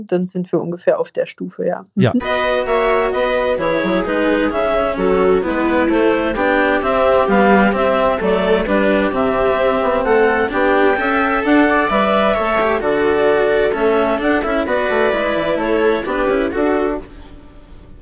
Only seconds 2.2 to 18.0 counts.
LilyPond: <<
  \new Staff \with { instrumentName = "clarinet" } { \time 4/4 \tempo 4 = 130 dis''4 e''4 dis''4 cis''4 | b'4 e''4 a'4 b'4 | c''4 g''4 e''4 f''4 | e''4 d''4 b'4 e''4~ |
e''4 fis''4 g''2 | fis''4 e''2 d''4~ | d''4 e''4 fis''8 e''8 d''4~ | d''4 cis''4 b'4 a'4 | }
  \new Staff \with { instrumentName = "viola" } { \time 4/4 b'4 cis''4 b'4 gis'4~ | gis'2 fis'4 e'4~ | e'4 g'2.~ | g'4 a'4 g'2~ |
g'4 a'4 g'4 e''4 | d'8 d''4. cis''4 a'4~ | a'2. b'4~ | b'4 a'4 g'4 fis'4 | }
  \new Staff \with { instrumentName = "cello" } { \time 4/4 fis'2. e'4 | dis'4 cis'2 b4 | a4 d'4 c'4 g4 | c'4 a4 d'4 c'4~ |
c'2 d'4 a'4~ | a'4 b'4 a'8 g'8 fis'4~ | fis'4 cis'4 d'8 e'8 fis'4 | e'2 d'8 e'8 fis'4 | }
  \new Staff \with { instrumentName = "bassoon" } { \time 4/4 b4 ais4 b4 e8 fis8 | gis4 cis4 fis4 gis4 | a4 b4 c'4 b4 | c'4 fis4 g4 c4 |
c'8 b8 a4 b4 cis'4 | d'4 g4 a4 d4~ | d4 a4 d'8 cis'8 b8 a8 | gis8 e8 a4 b8 cis'8 d'4 | }
>>